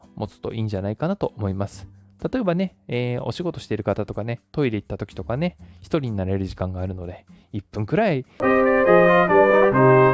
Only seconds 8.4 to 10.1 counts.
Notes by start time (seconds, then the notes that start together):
8.40 C4 G4 C5 D#5
8.65 D5
8.85 F3 G#4 D#5
9.07 F4
9.27 G3 D4 B4 D5
9.51 D#4
9.61 G4
9.71 C3 D#4 G4 C5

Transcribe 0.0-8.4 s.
持つといいんじゃないかなと思います。例えばね、えー、お仕事している方とかね、トイレ行った時とかね、一人になれる時間があるので、1分くらい